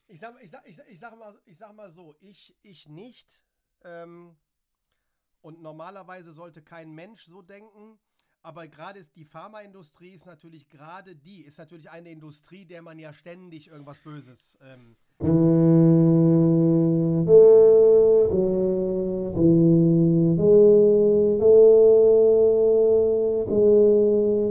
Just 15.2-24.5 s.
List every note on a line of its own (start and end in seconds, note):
15.22 17.25 E3
17.25 18.29 A3
18.31 19.34 F#3
19.36 20.37 E3
20.37 21.39 G#3
21.39 23.46 A3
23.49 24.51 G#3